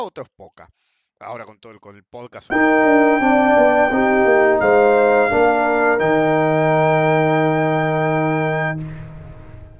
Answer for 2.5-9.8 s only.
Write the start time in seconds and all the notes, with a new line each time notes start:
2.50 D#4 A#4 G5
2.85 D4
3.20 C4 D4 D5
3.57 B3
3.90 C4 D#4 G4
4.24 A#3
4.60 G#3 C5 F5
5.30 A#3 D4 A#4
5.98 D#3 D#4 G5